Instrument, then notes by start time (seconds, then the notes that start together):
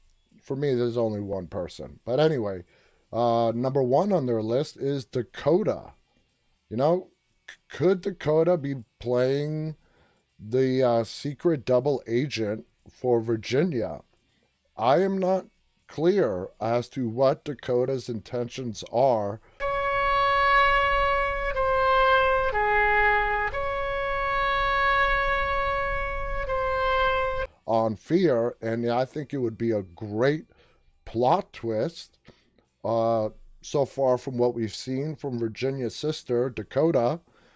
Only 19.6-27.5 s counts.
oboe
19.60 C#5
21.54 C5
22.52 G#4
23.52 C#5
26.47 C5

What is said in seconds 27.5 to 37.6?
on Fear, and I think it would be a great plot twist. Uh, so far from what we've seen from Virginia's sister, Dakota,